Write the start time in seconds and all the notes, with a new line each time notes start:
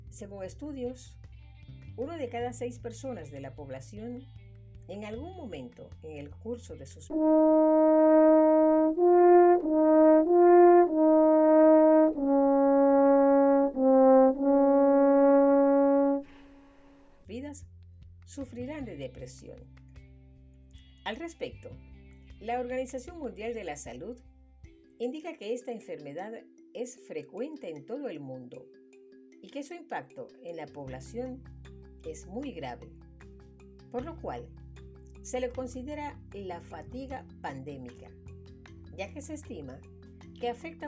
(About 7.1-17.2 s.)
7.10 D#4
8.96 F4
9.62 D#4
10.25 F4
10.86 D#4
12.15 C#4
13.74 C4
14.34 C#4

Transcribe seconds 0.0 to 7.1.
según estudios, uno de cada seis personas de la población en algún momento en el curso de sus